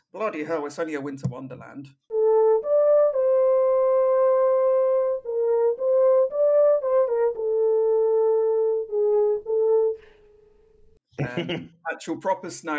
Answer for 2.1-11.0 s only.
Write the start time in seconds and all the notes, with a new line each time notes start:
2.10 A4
2.62 D5
3.13 C5
5.24 A#4
5.77 C5
6.30 D5
6.81 C5
7.08 A#4
7.35 A4
8.88 G#4
9.45 A4